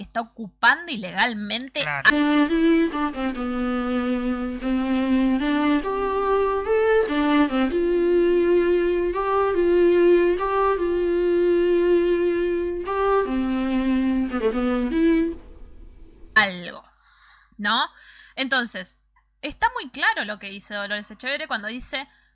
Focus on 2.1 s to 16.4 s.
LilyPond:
\new Staff \with { instrumentName = "viola" } { \time 4/4 \tempo 4 = 145 d'4 e'4 d'8 c'8 b4~ | b2 c'2 | d'4 g'2 a'4 | d'4 c'8 f'2~ f'8~ |
f'4 g'4 f'2 | g'4 f'2.~ | f'2 g'4 c'4~ | c'4. b16 a16 b4 e'4 | }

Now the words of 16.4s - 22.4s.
algo. ¿No? Entonces, está muy claro lo que dice Dolores Echeverre cuando dice,